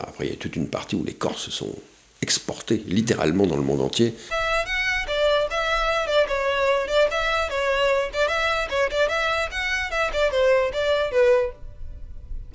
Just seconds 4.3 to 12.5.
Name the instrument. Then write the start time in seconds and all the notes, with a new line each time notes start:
violin
4.30 E5
4.66 F#5
5.07 D5
5.50 E5
6.06 D5
6.28 C#5
6.87 D5
7.10 E5
7.49 C#5
8.13 D5
8.28 E5
8.69 C#5
8.91 D5
9.09 E5
9.51 F#5
9.90 E5
10.13 D5
10.31 C5
10.72 D5
11.11 B4